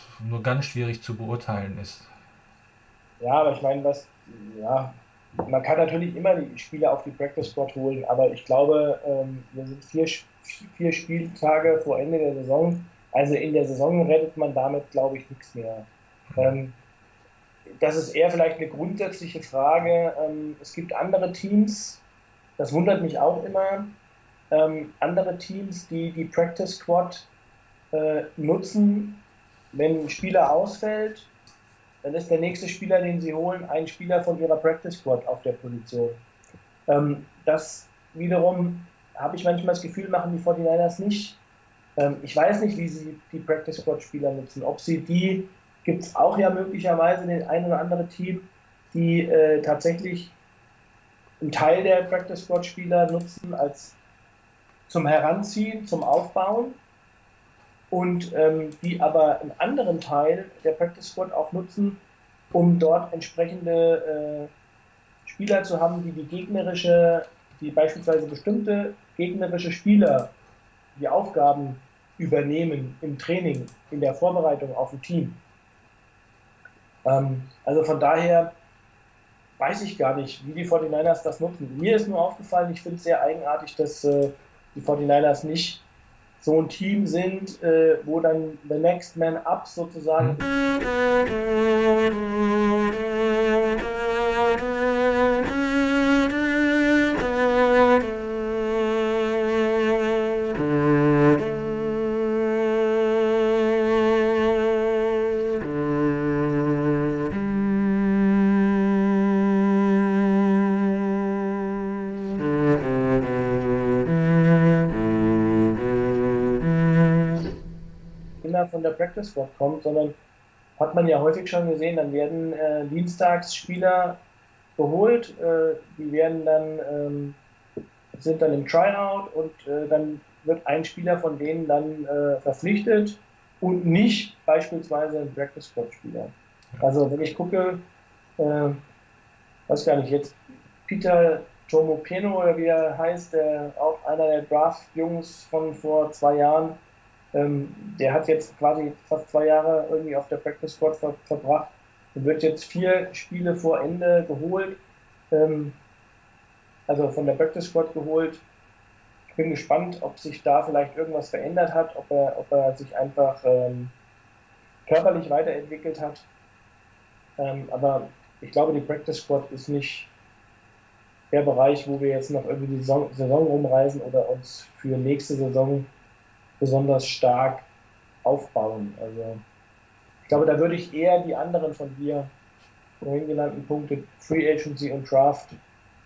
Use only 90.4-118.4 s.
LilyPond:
\new Staff \with { instrumentName = "cello" } { \time 4/4 \tempo 4 = 71 cis'8 b8 a4 gis4 a4 | ais4 b4 cis'4 d'4 | b4 a2. | d4 a2.~ |
a2 d2 | g1~ | g2 d8 c8 b,4 | e4 a,4 b,4 e4 | }